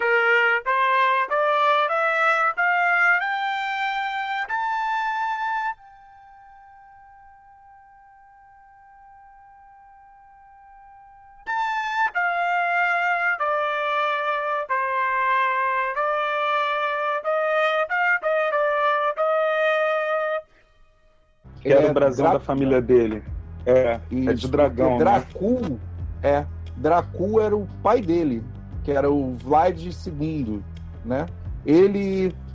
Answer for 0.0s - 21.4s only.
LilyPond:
\new Staff \with { instrumentName = "trumpet" } { \time 4/4 \tempo 4 = 94 ais'4 c''4 d''4 e''4 | f''4 g''2 a''4~ | a''4 g''2.~ | g''1~ |
g''2 a''4 f''4~ | f''4 d''2 c''4~ | c''4 d''2 dis''4 | f''8 dis''8 d''4 dis''2 | }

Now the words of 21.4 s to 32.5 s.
Que era é o brasão da família dele. É, Isso, é de dragão. Né? Dracul, né? é. Dracul era o pai dele, que era o Vlad II, né? Ele,